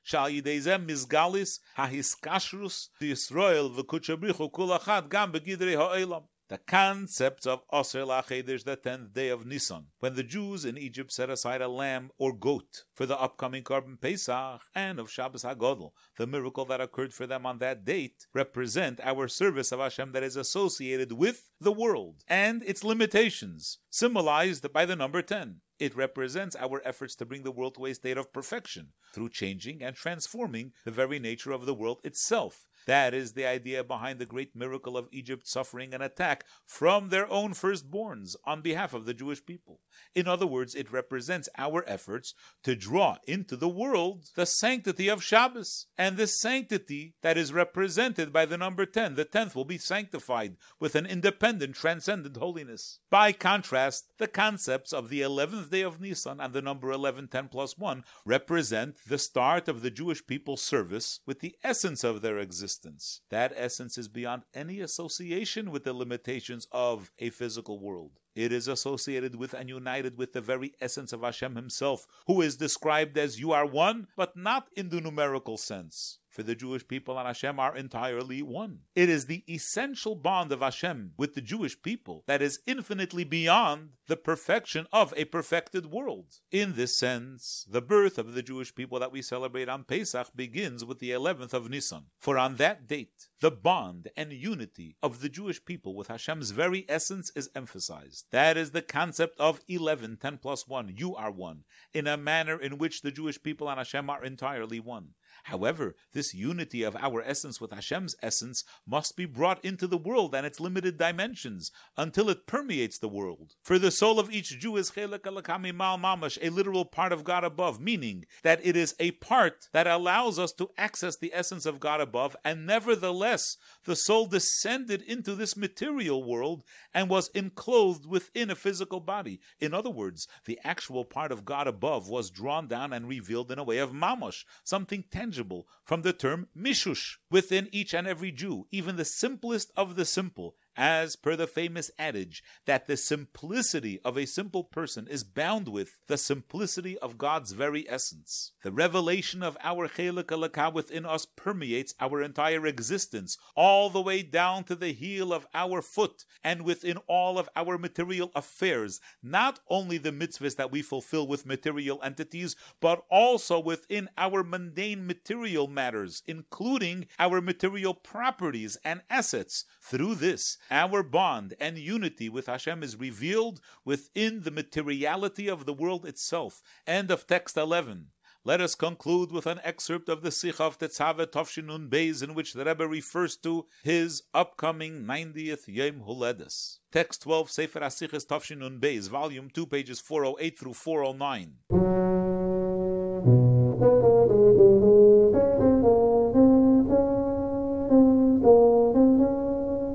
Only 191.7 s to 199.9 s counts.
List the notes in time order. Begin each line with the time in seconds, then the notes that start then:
191.71 F#3
193.24 B2
193.80 B3
194.02 A#3
194.28 G#3
194.56 G3
194.80 G#3
195.33 C#4
195.59 C4
195.82 A#3
196.33 C4
196.88 C#4
197.89 C4
198.43 A#3
198.93 C4
199.18 C#4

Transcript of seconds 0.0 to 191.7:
שעל ידי זה מזגליס ההסקשרוס דישראל וקודשא בריחו כל אחד גם בגדרי העולם. The concept of Aser Lachedesh, the tenth day of Nisan, when the Jews in Egypt set aside a lamb or goat for the upcoming Korban Pesach and of Shabbos HaGodel, the miracle that occurred for them on that date, represent our service of Hashem that is associated with the world and its limitations, symbolized by the number 10. It represents our efforts to bring the world to a state of perfection through changing and transforming the very nature of the world itself. That is the idea behind the great miracle of Egypt suffering an attack from their own firstborns on behalf of the Jewish people. In other words, it represents our efforts to draw into the world the sanctity of Shabbos. And this sanctity that is represented by the number 10, the 10th will be sanctified with an independent, transcendent holiness. By contrast, the concepts of the 11th day of Nisan and the number 11, 10 plus 1 represent the start of the Jewish people's service with the essence of their existence. That essence is beyond any association with the limitations of a physical world. It is associated with and united with the very essence of Hashem himself, who is described as you are one, but not in the numerical sense for the Jewish people and Hashem are entirely one. It is the essential bond of Hashem with the Jewish people that is infinitely beyond the perfection of a perfected world. In this sense, the birth of the Jewish people that we celebrate on Pesach begins with the 11th of Nisan. For on that date, the bond and unity of the Jewish people with Hashem's very essence is emphasized. That is the concept of 11, 10 plus 1, you are one, in a manner in which the Jewish people and Hashem are entirely one. However, this unity of our essence with Hashem's essence must be brought into the world and its limited dimensions until it permeates the world. For the soul of each Jew is chelek mal mamash, a literal part of God above, meaning that it is a part that allows us to access the essence of God above, and nevertheless the soul descended into this material world and was enclosed within a physical body. In other words, the actual part of God above was drawn down and revealed in a way of mamash, something tangible, from the term mishush, within each and every Jew, even the simplest of the simple, as per the famous adage that the simplicity of a simple person is bound with the simplicity of God's very essence. The revelation of our chelik alaka within us permeates our entire existence, all the way down to the heel of our foot, and within all of our material affairs, not only the mitzvahs that we fulfill with material entities, but also within our mundane material matters, including our material properties and assets. Through this, our bond and unity with Hashem is revealed within the materiality of the world itself. End of text 11. Let us conclude with an excerpt of the Sikha of Tetzave Tovshinun Beis, in which the Rebbe refers to his upcoming 90th Yom Huledes. Text 12, Sefer Asiches Tovshinun Beis, Volume 2, pages 408 through 409.